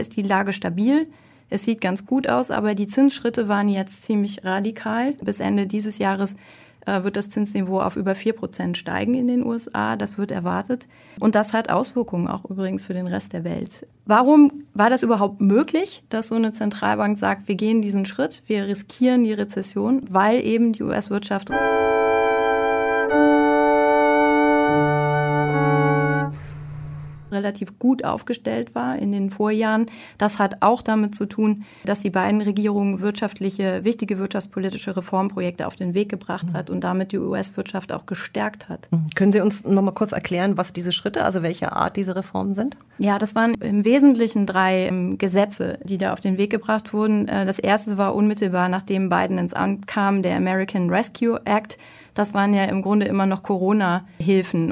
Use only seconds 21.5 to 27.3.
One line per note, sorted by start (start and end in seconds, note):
21.50 23.10 C#4
21.50 23.08 E4
21.50 26.31 A4
21.50 23.08 G5
23.08 25.48 D4
23.08 24.67 D4
23.08 26.28 F#5
24.67 26.27 D3
25.52 26.32 C#4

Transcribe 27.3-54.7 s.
relativ gut aufgestellt war in den Vorjahren. Das hat auch damit zu tun, dass die beiden Regierungen wirtschaftliche, wichtige wirtschaftspolitische Reformprojekte auf den Weg gebracht hat und damit die US-Wirtschaft auch gestärkt hat. Mhm. Können Sie uns noch mal kurz erklären, was diese Schritte, also welche Art diese Reformen sind? Ja, das waren im Wesentlichen drei ähm, Gesetze, die da auf den Weg gebracht wurden. Äh, das erste war unmittelbar, nachdem Biden ins Amt kam der American Rescue Act. Das waren ja im Grunde immer noch Corona-Hilfen,